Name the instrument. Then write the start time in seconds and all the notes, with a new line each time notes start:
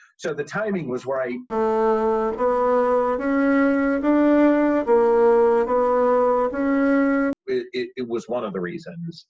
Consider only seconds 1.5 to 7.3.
bassoon
1.50 A3
2.37 B3
3.17 C#4
4.02 D4
4.85 A#3
5.66 B3
6.51 C#4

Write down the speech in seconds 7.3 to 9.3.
It, it, it was one of the reasons.